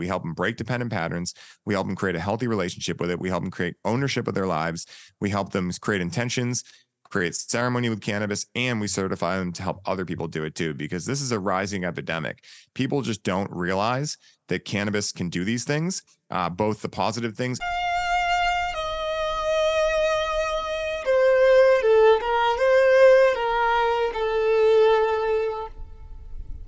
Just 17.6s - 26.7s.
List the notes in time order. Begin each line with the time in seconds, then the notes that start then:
17.60 F5
18.74 D#5
21.05 C5
21.82 A4
22.20 A#4
22.58 C5
23.34 A#4
24.13 A4